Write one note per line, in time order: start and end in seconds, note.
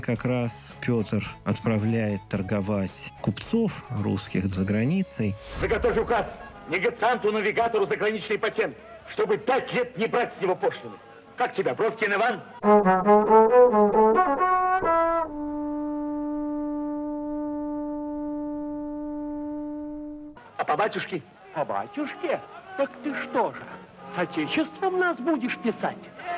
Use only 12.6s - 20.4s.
12.63 12.83 G#3
12.83 13.04 F#3
13.04 13.26 G#3
13.28 13.49 A3
13.49 13.70 B3
13.70 13.92 G#3
13.94 14.15 A3
14.15 14.26 F#4
14.26 14.37 C#4
14.38 14.83 F#4
14.84 15.26 E4
15.26 20.37 D4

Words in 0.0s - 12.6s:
как раз Петр отправляет торговать купцов русских за границей. Заготовь указ негацианту-навигатору заграничный патент, чтобы пять лет не брать с него пошлины. Как тебя, Бровкин Иван?